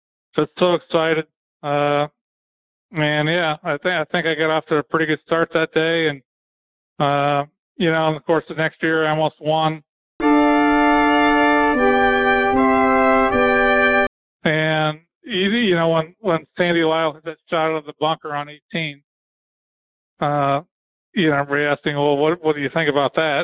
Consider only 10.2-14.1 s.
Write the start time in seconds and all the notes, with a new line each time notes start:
10.20 D4 A4 D5 F5
11.73 B3 G4 G5
12.52 C4 C5 E5
13.30 B3 D5 G5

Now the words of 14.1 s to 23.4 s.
And easy, you know, when when Sandy Lyle hit that shot out of the bunker on 18, uh, you know, everybody asking, well, what what do you think about that?